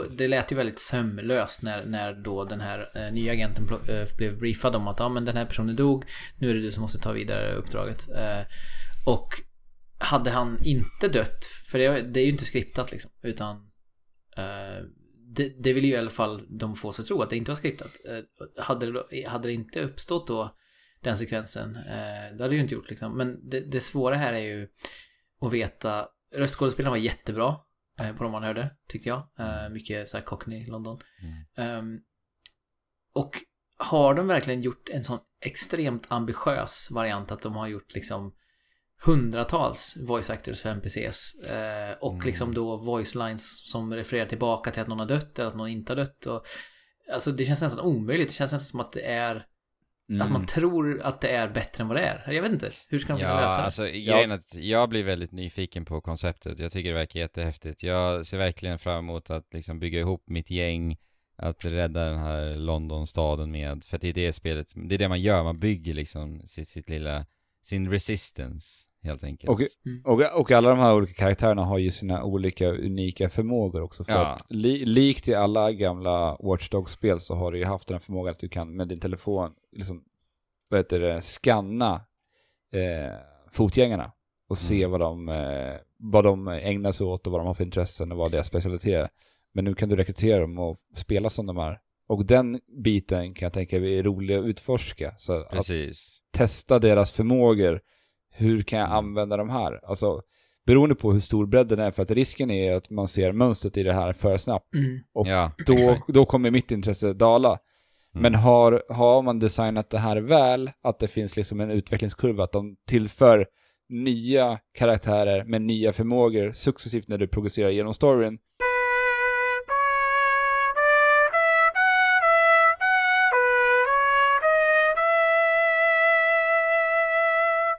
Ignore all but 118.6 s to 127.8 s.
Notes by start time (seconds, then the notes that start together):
118.60 B4
119.68 C#5
120.75 D5
121.32 E5
121.74 F#5
122.21 E5
122.79 F#5
123.32 B4
123.85 C#5
124.41 D#5
124.95 E5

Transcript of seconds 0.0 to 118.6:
det lät ju väldigt sömlöst när, när då den här eh, nya agenten eh, blev briefad om att ja, men den här personen dog, nu är det du som måste ta vidare uppdraget. Eh, och hade han inte dött, för det, det är ju inte skriptat liksom, utan eh, det, det vill ju i alla fall de få sig tro att det inte var skriptat. Eh, hade, det, hade det inte uppstått då den sekvensen, eh, det hade ju inte gjort liksom. Men det, det svåra här är ju att veta, röstskådespelarna var jättebra eh, på de man hörde, tyckte jag. Eh, mycket så här Cockney, London. Ehm, och har de verkligen gjort en sån extremt ambitiös variant att de har gjort liksom hundratals voice actors för NPCs eh, och Mm. liksom då voice lines som refererar tillbaka till att någon har dött eller att någon inte har dött och Alltså det känns nästan omöjligt. Det känns nästan som att det är Mm. Att man tror att det är bättre än vad det är. Jag vet inte. Hur ska de kunna Ja, lösa det? alltså grejen är att jag blir väldigt nyfiken på konceptet. Jag tycker det verkar jättehäftigt. Jag ser verkligen fram emot att liksom bygga ihop mitt gäng, att rädda den här Londonstaden med, för att det är det spelet, det är det man gör, man bygger liksom sitt, sitt lilla, sin resistance helt enkelt. Och, och, och alla de här olika karaktärerna har ju sina olika unika förmågor också. För Ja. att li, likt i alla gamla Watch Dogs-spel så har du ju haft den förmågan att du kan med din telefon liksom, vad heter det, scanna eh, fotgängarna och se Mm. vad, de, eh, vad de ägnar sig åt och vad de har för intressen och vad deras specialitet är. Men nu kan du rekrytera dem och spela som de är. Och den biten kan jag tänka mig är rolig att utforska. Så att Precis. testa deras förmågor. Hur kan jag Mm. använda de här? Alltså, beroende på hur stor bredden är, för att risken är att man ser mönstret i det här för snabbt. Mm. Och Ja, Då, då kommer mitt intresse dala. Mm. Men har, har man designat det här väl, att det finns liksom en utvecklingskurva, att de tillför nya karaktärer med nya förmågor successivt när du progresserar genom storyn,